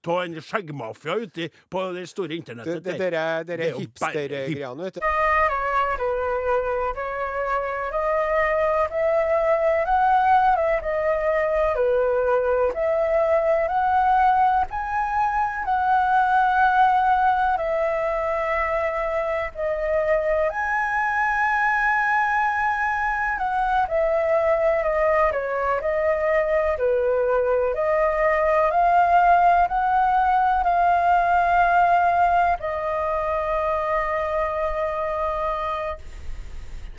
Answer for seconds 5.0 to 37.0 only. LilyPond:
\new Staff \with { instrumentName = "flute" } { \time 4/4 \tempo 4 = 62 dis''8 cis''8 b'4 cis''4 dis''4 | e''4 fis''8. e''16 dis''4 b'4 | e''4 fis''4 gis''4 fis''4~ | fis''4 e''2 dis''4 |
gis''2. fis''8 e''8~ | e''8 dis''8 cis''8 dis''4 b'4 dis''8~ | dis''8 f''4 fis''4 f''4.~ | f''8 dis''2.~ dis''8 | }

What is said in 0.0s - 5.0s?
av en skjeggmafia ute på det store internettet. det, Det er jo bare hipstergreiene, vet du.